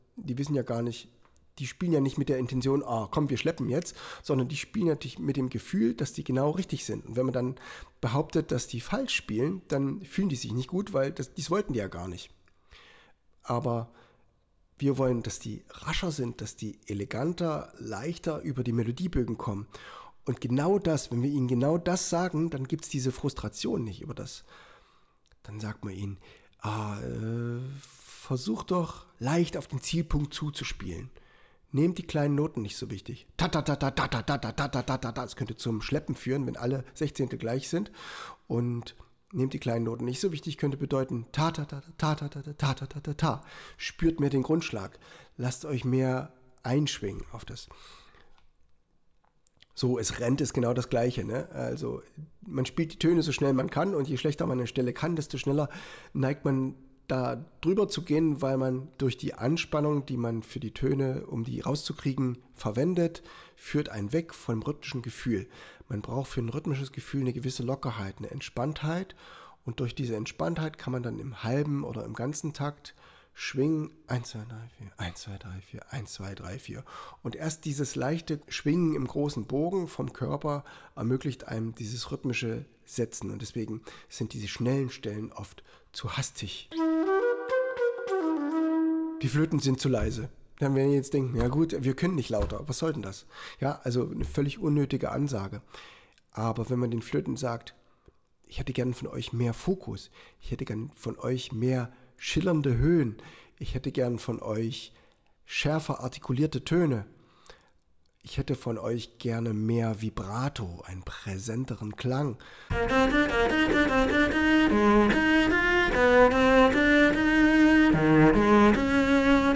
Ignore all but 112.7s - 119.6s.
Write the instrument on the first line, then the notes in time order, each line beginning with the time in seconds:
cello
112.71 A#3
112.89 C4
113.10 D4
113.29 A#3
113.50 D#4
113.72 D4
113.88 C4
114.10 D4
114.31 D#4
114.70 G#3
115.13 D#4
115.50 F4
115.94 B3
116.31 C4
116.73 D4
117.13 D#4
117.93 D#3
118.34 G#3
118.75 C#4